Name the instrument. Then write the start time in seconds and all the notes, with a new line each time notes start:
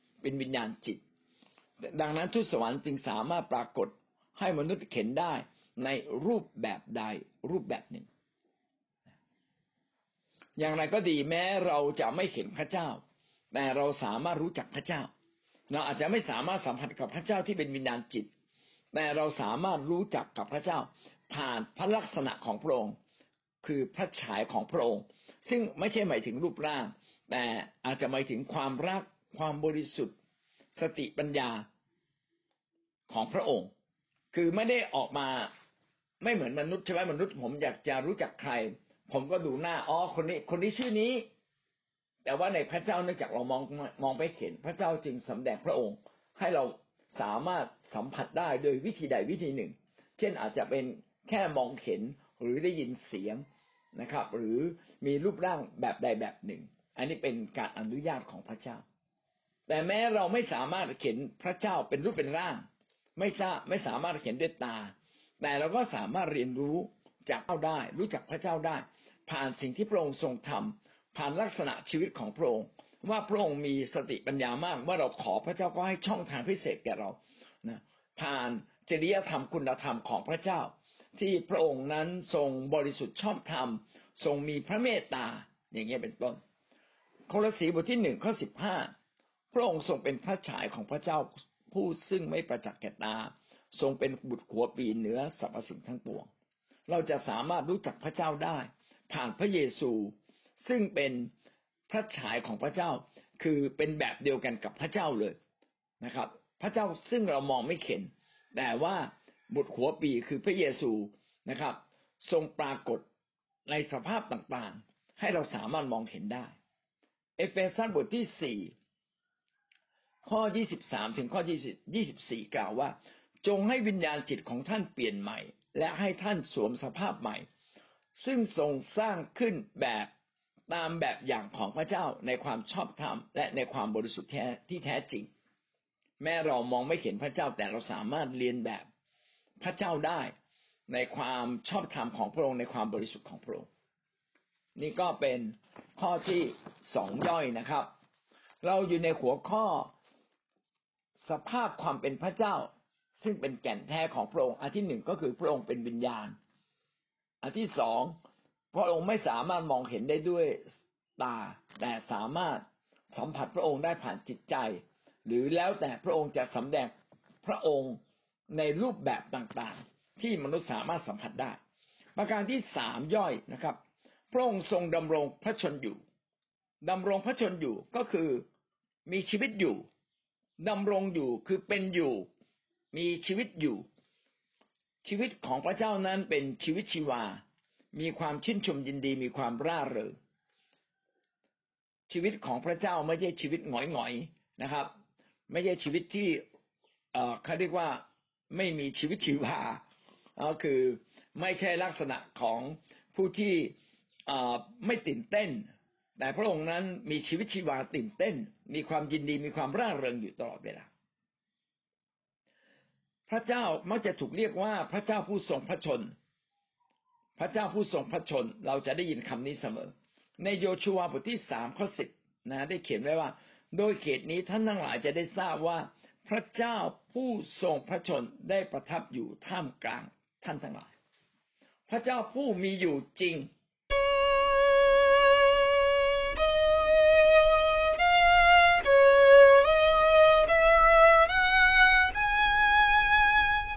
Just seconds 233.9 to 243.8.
violin
233.90 C#5
236.37 D#5
237.98 F5
238.85 C#5
239.64 D#5
240.48 E5
241.28 F#5
242.14 G#5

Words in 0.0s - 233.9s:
เป็นวิญญาณจิตดังนั้นทูตสวรรค์จึงสามารถปรากฏให้มนุษย์เห็นได้ในรูปแบบใดรูปแบบหนึ่งอย่างไรก็ดีแม้เราจะไม่เห็นพระเจ้าแต่เราสามารถรู้จักพระเจ้าเราอาจจะไม่สามารถสัมผัสกับพระเจ้าที่เป็นวิญญาณจิตแต่เราสามารถรู้จักกับพระเจ้าผ่านพระลักษณะของพระองค์คือพระฉายของพระองค์ซึ่งไม่ใช่หมายถึงรูปร่างแต่อาจจะหมายถึงความรักความบริสุทธิ์สติปัญญาของพระองค์คือไม่ได้ออกมาไม่เหมือนมนุษย์ใช่ไหมมนุษย์ ผมอยากจะรู้จักใครผมก็ดูหน้าอ๋อคนนี้ คนนี้ชื่อนี้แต่ว่าในพระเจ้าเนื่องจากเรามองมองไปเห็น พระเจ้าจึงสำแดงพระองค์ให้เราสามารถสัมผัสได้โดยวิธีใดวิธีหนึ่งเช่นอาจจะเป็นแค่มองเห็นหรือได้ยินเสียงนะครับ หรือมีรูปร่างแบบใดแบบหนึ่งอันนี้เป็นการอนุญาตของพระเจ้าแต่แม้เราไม่สามารถเห็นพระเจ้าเป็นรูปเป็นร่างไม่ทราบไม่สามารถเห็นด้วยตาแต่เราก็สามารถเรียนรู้จากเจ้าได้ รู้จักพระเจ้าได้ผ่านสิ่งที่พระองค์ทรงทำผ่านลักษณะชีวิตของพระองค์ว่าพระองค์มีสติปัญญามากว่าเราขอพระเจ้าก็ให้ช่องทางพิเศษแก่เรานะผ่านจริยธรรมคุณธรรมของพระเจ้าที่พระองค์นั้นทรงบริสุทธิ์ชอบธรรมทรงมีพระเมตตาอย่างเงี้ยเป็นต้นโคลสีบทที่หนึ่งข้อสิบห้าพระองค์ทรงเป็นพระฉายของพระเจ้าผู้ซึ่งไม่ประจักษ์แก่ตาทรงเป็นบุตรขัวปีเหนือสรรพสิ่งทั้งปวงเราจะสามารถรู้จักพระเจ้าได้ผ่านพระเยซูซึ่งเป็นพระฉายของพระเจ้าคือเป็นแบบเดียวกันกับพระเจ้าเลยนะครับพระเจ้าซึ่งเรามองไม่เห็นแต่ว่าบุตรหัวปีคือพระเยซูนะครับทรงปรากฏในสภาพต่างๆ ให้เราสามารถมองเห็นได้เอเฟซัสบทที่สี่ข้อยี่สิบสามถึงข้อยี่สิบสี่กล่าวว่าจงให้วิญญาณจิตของท่านเปลี่ยนใหม่และให้ท่านสวมสภาพใหม่ซึ่งทรงสร้างขึ้นแบบตามแบบอย่างของพระเจ้าในความชอบธรรมและในความบริสุทธิ์แท้ที่แท้จริงแม้เรามองไม่เห็นพระเจ้าแต่เราสามารถเรียนแบบพระเจ้าได้ในความชอบธรรมของพระองค์ในความบริสุทธิ์ของพระองค์นี่ก็เป็นข้อที่สองย่อยนะครับเราอยู่ในหัวข้อสภาพความเป็นพระเจ้าซึ่งเป็นแก่นแท้ของพระองค์อันที่หนึ่งก็คือพระองค์เป็นวิญญาณอันที่สองพระองค์ไม่สามารถมองเห็นได้ด้วยตาแต่สามารถสัมผัสพระองค์ได้ผ่านจิตใจหรือแล้วแต่พระองค์จะสำแดงพระองค์ในรูปแบบต่างๆ ที่มนุษย์สามารถสัมผัสได้ประการที่สามย่อยนะครับพระองค์ทรงดำรงพระชนอยู่ดำรงพระชนอยู่ก็คือมีชีวิตอยู่ดำรงอยู่คือเป็นอยู่มีชีวิตอยู่ชีวิตของพระเจ้านั้นเป็นชีวิตชีวามีความชื่นชมยินดีมีความร่าเริงชีวิตของพระเจ้าไม่ใช่ชีวิตหงอยๆนะครับไม่ใช่ชีวิตที่เอ่อเขาเรียกว่าไม่มีชีวิตชีวาก็คือไม่ใช่ลักษณะของผู้ที่ไม่ตื่นเต้นแต่พระองค์นั้นมีชีวิตชีวาตื่นเต้นมีความยินดีมีความร่าเริงอยู่ตลอดเวลาพระเจ้ามักจะถูกเรียกว่าพระเจ้าผู้ทรงพระชนพระเจ้าผู้ทรงพระชน เราจะได้ยินคำนี้เสมอในโยชูวาบทที่สามข้อสิบนะ ได้เขียนไว้ว่าโดยเขตนี้ท่านทั้งหลายจะได้ทราบว่าพระเจ้าผู้ทรงพระชนได้ประทับอยู่ท่ามกลางท่านทั้งหลายพระเจ้าผู้มีอยู่จริง